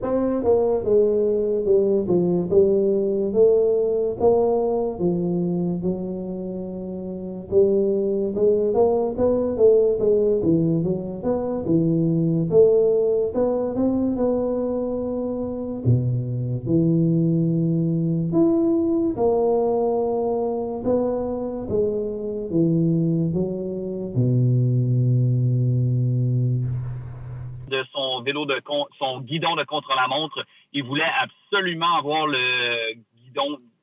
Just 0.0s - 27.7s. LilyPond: \new Staff \with { instrumentName = "tuba" } { \time 4/4 \tempo 4 = 72 c'8 ais8 gis4 g8 f8 g4 | a4 ais4 f4 fis4~ | fis4 g4 gis8 ais8 b8 a8 | gis8 e8 fis8 b8 e4 a4 |
b8 c'8 b2 b,4 | e2 e'4 ais4~ | ais4 b4 gis4 e4 | fis4 b,2. | }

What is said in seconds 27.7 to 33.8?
de son vélo de son guidon de contre-la-montre. Il voulait absolument avoir le guidon